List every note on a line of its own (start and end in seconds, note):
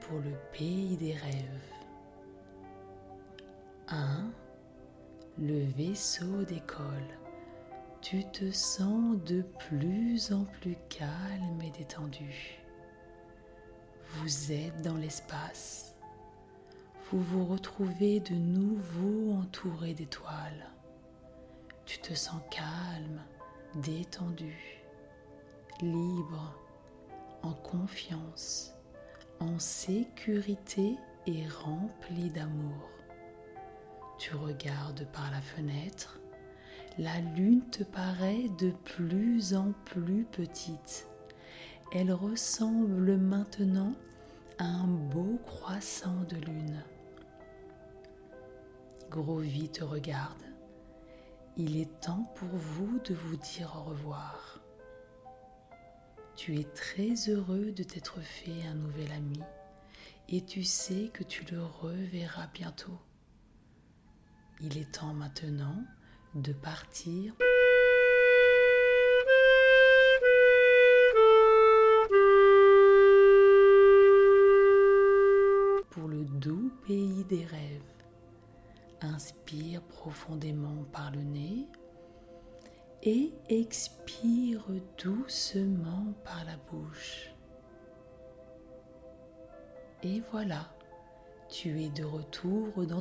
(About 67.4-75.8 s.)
67.40 69.25 B4
69.25 70.19 C5
70.20 71.13 B4
71.13 72.06 A4
72.09 75.83 G4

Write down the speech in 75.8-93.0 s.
pour le doux pays des rêves. Inspire profondément par le nez et expire doucement par la bouche. Et voilà, tu es de retour dans